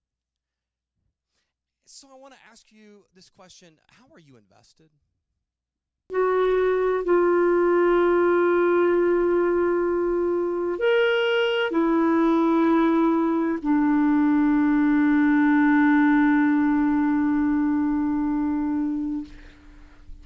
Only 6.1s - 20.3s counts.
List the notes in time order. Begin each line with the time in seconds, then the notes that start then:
6.10 F#4
7.04 F4
10.79 A#4
11.71 E4
13.62 D4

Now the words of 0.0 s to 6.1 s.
So I want to ask you this question How are you invested?